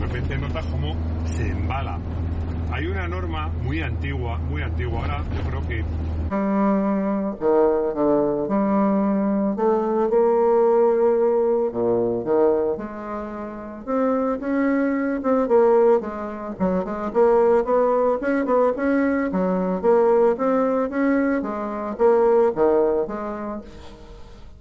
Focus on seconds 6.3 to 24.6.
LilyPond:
\new Staff \with { instrumentName = "bassoon" } { \time 4/4 \tempo 4 = 111 g2 dis4 d4 | g2 a4 ais4~ | ais2 ais,4 dis4 | gis2 c'4 cis'4~ |
cis'8 c'8 ais4 gis4 fis8 gis8 | ais4 b4 cis'8 b8 cis'4 | fis4 ais4 c'4 cis'4 | gis4 ais4 dis4 gis4 | }